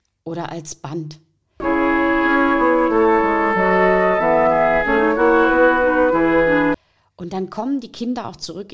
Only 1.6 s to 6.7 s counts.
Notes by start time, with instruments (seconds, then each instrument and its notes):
1.60 bassoon C#3, clarinet E4, oboe G#4, flute C#5
2.23 bassoon C#4
2.58 bassoon B3
2.88 bassoon A3, oboe A4
3.22 bassoon G#3
3.54 bassoon F#3, clarinet F#4, flute D#5
4.18 bassoon E3, clarinet B3, flute E5
4.49 oboe G#4
4.84 bassoon A3, clarinet C#4, flute C#5
4.97 clarinet D#4
5.15 bassoon A#3, clarinet E4, oboe F#4
5.47 bassoon B3, flute B4
5.81 clarinet D#4
6.10 bassoon E3, clarinet E4, oboe G#4
6.46 clarinet D4